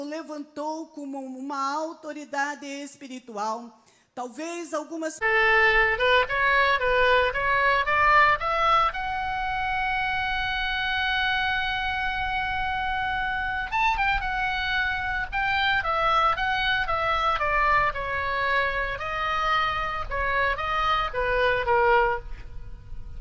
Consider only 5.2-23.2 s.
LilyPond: \new Staff \with { instrumentName = "oboe" } { \time 4/4 \tempo 4 = 113 a'4. b'8 cis''4 b'4 | cis''4 d''4 e''4 fis''4~ | fis''1~ | fis''1 |
a''8 g''8 fis''2 g''4 | e''4 fis''4 e''4 d''4 | cis''2 dis''2 | cis''4 dis''4 b'4 ais'4 | }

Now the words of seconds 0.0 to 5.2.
levantou como uma autoridade espiritual. Talvez algumas